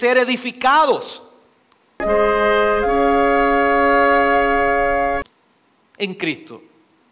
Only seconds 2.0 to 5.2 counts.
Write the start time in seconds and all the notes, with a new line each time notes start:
2.00 G#3 G#4 D#5
2.08 C5
2.81 C#4 F5
2.87 C#5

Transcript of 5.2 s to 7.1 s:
en Cristo.